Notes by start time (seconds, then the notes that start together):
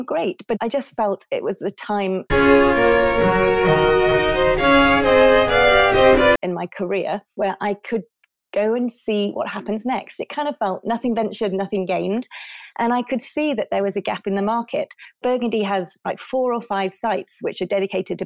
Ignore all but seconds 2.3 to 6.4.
2.30 C#4 F4 G#4 C#5
2.74 A#3 A#4
3.21 F#3 F#4
3.64 D#3 D#5
4.13 D#4
4.34 C5
4.56 C#4 G#4 C#5 F5
5.02 C4 C5 D#5
5.46 B3 D5 F5
5.68 G4
5.92 C4 C5 D#5
6.17 F4 B4 D5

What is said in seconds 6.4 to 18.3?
in my career where I could go and see what happens next. It kind of felt nothing ventured, nothing gained. And I could see that there was a gap in the market. Burgundy has like four or five sites which are dedicated to